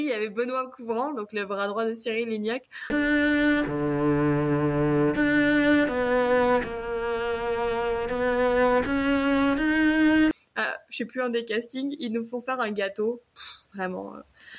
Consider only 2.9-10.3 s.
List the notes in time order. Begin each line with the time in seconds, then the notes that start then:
2.90 D4
3.66 D3
5.15 D4
5.88 B3
6.63 A#3
8.09 B3
8.85 C#4
9.57 D#4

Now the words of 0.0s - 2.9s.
Il y avait Benoît Couvrant, donc le bras droit de Cyril Lignac.